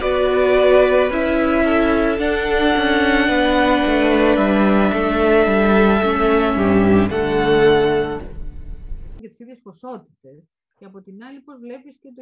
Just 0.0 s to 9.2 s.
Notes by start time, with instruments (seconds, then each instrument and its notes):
0.00 cello B3, viola F#4, violin B4 D5
1.09 cello C#4, viola E4, violin E5
1.64 violin A4
2.18 viola D4, cello D4, violin F#5
2.76 cello C#4
3.27 cello B3, violin B4
3.86 cello A3
4.36 cello G3, violin E5
4.93 cello A3, violin A4
5.46 cello G3
6.01 cello A3, viola C#4
6.55 cello G2, violin G4
7.10 cello D3, viola A3, violin A4 F#5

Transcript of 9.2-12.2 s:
και τις ίδιες ποσότητες. Και από την άλλη, πώς βλέπεις και το